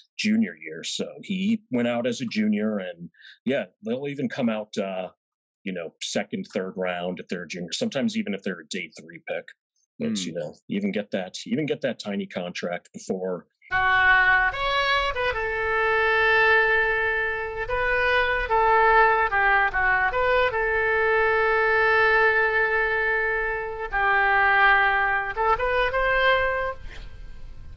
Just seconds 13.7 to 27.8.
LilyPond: \new Staff \with { instrumentName = "oboe" } { \time 4/4 \tempo 4 = 147 fis'2 cis''4. b'8 | a'1~ | a'4.~ a'16 b'2 a'16~ | a'4.~ a'16 g'4 fis'4 b'16~ |
b'8. a'2.~ a'16~ | a'1~ | a'4 g'2.~ | g'8 a'8 b'4 c''2 | }